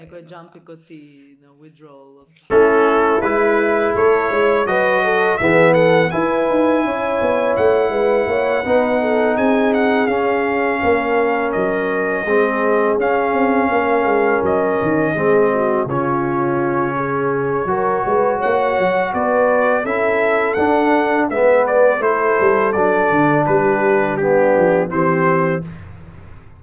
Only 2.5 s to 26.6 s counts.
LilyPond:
<<
  \new Staff \with { instrumentName = "trumpet" } { \time 4/4 \tempo 4 = 83 a'4 b'4 cis''4 dis''4 | e''8 fis''8 gis''2 fis''4~ | fis''4. gis''8 fis''8 f''4.~ | f''8 dis''2 f''4.~ |
f''8 dis''2 cis''4.~ | cis''2 fis''4 d''4 | e''4 fis''4 e''8 d''8 c''4 | d''4 b'4 g'4 c''4 | }
  \new Staff \with { instrumentName = "horn" } { \time 4/4 e'2 a'8 cis''8 b'8 a'8 | gis'8 a'8 b'4 cis''4. b'8 | cis''8 b'8 a'8 gis'2 ais'8~ | ais'4. gis'2 ais'8~ |
ais'4. gis'8 fis'8 f'4. | gis'4 ais'8 b'8 cis''4 b'4 | a'2 b'4 a'4~ | a'4 g'4 d'4 g'4 | }
  \new Staff \with { instrumentName = "trombone" } { \time 4/4 cis'4 e'2 fis'4 | b4 e'2.~ | e'8 dis'2 cis'4.~ | cis'4. c'4 cis'4.~ |
cis'4. c'4 cis'4.~ | cis'4 fis'2. | e'4 d'4 b4 e'4 | d'2 b4 c'4 | }
  \new Staff \with { instrumentName = "tuba" } { \time 4/4 a4 gis4 a8 gis8 fis4 | e4 e'8 dis'8 cis'8 b8 a8 gis8 | ais8 b4 c'4 cis'4 ais8~ | ais8 fis4 gis4 cis'8 c'8 ais8 |
gis8 fis8 dis8 gis4 cis4.~ | cis4 fis8 gis8 ais8 fis8 b4 | cis'4 d'4 gis4 a8 g8 | fis8 d8 g4. f8 e4 | }
>>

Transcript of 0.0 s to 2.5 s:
Neko je jumpy kod ti na withdrawal of